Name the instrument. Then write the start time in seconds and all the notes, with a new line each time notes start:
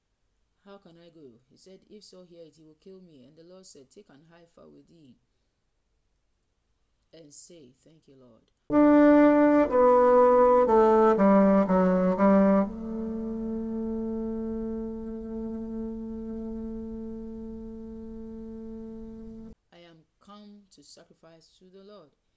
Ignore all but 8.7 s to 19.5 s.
bassoon
8.70 D4
9.69 B3
10.66 A3
11.16 G3
11.67 F#3
12.16 G3
12.63 A3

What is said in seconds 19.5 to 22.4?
I am come to sacrifice to the Lord.